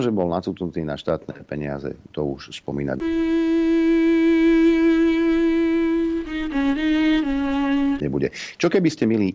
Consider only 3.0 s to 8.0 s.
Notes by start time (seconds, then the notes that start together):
3.00 E4
6.25 D#4
6.51 C#4
6.76 D#4
7.22 C#4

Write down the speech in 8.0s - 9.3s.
nebude. Čo keby ste, milí